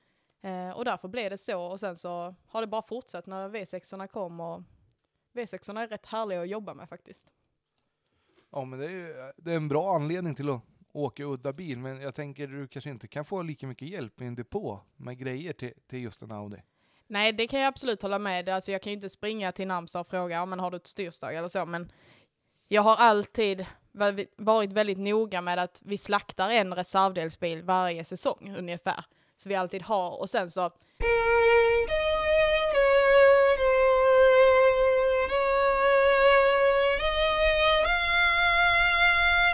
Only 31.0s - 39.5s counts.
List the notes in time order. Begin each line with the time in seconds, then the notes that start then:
31.01 A#4
31.88 D#5
32.73 C#5
33.57 C5
35.29 C#5
36.99 D#5
37.85 F5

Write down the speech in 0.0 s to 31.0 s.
Eh, och därför blev det så och sen så har det bara fortsatt när V6orna kom och V6orna är rätt härliga att jobba med faktiskt. Ja, men det är, ju, det är en bra anledning till att åka udda bil, men jag tänker du kanske inte kan få lika mycket hjälp i en depå med grejer till, till just en Audi. Nej, det kan jag absolut hålla med. Alltså jag kan ju inte springa till Namsa och fråga, ja men har du ett styrstag eller så, men jag har alltid varit väldigt noga med att vi slaktar en reservdelsbil varje säsong ungefär. Så vi alltid har, och sen så